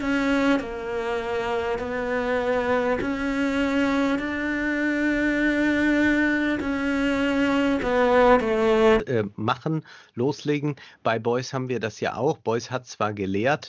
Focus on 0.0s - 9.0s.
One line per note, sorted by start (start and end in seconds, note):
0.00 0.59 C#4
0.59 1.78 A#3
1.78 2.98 B3
3.00 4.18 C#4
4.18 6.58 D4
6.59 7.79 C#4
7.82 8.40 B3
8.40 9.00 A3